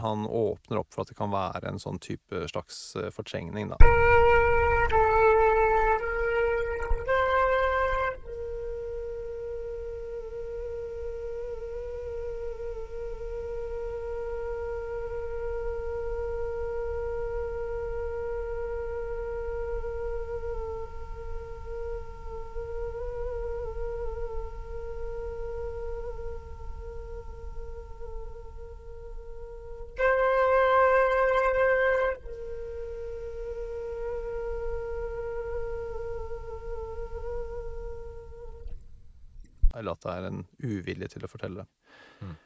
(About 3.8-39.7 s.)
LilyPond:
\new Staff \with { instrumentName = "flute" } { \time 4/4 \tempo 4 = 55 ais'4 a'4 ais'4 c''4 | ais'1~ | ais'1~ | ais'1~ |
ais'1~ | ais'1 | c''2 ais'2~ | ais'1 | }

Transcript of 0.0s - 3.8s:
han åpner opp for at det kan være en sånn type slags eh, fortrengning, da,